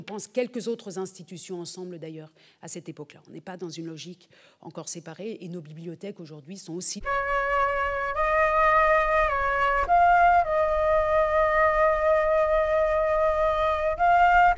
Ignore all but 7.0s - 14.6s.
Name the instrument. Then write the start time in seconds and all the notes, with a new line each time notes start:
flute
7.04 C#5
8.14 D#5
9.28 C#5
9.87 F5
10.44 D#5
13.97 F5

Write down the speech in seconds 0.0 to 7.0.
pense quelques autres institutions ensemble d'ailleurs à cette époque-là. On n'est pas dans une logique encore séparée et nos bibliothèques aujourd'hui sont aussi